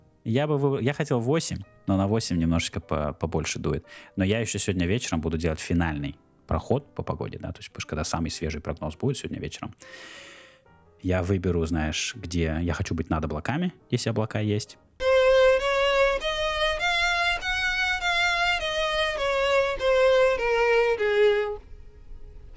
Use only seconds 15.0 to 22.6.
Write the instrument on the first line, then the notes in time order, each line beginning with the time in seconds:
violin
15.00 C5
15.59 C#5
16.20 D#5
16.79 F5
17.41 F#5
18.00 F5
18.59 D#5
19.17 C#5
19.79 C5
20.37 A#4
20.97 G#4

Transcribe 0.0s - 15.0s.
Я бы выбрал, я хотел 8, но на 8 немножечко по, побольше дует. Но я еще сегодня вечером буду делать финальный проход по погоде, да, то есть, потому что когда самый свежий прогноз будет сегодня вечером, я выберу, знаешь, где я хочу быть над облаками, если облака есть,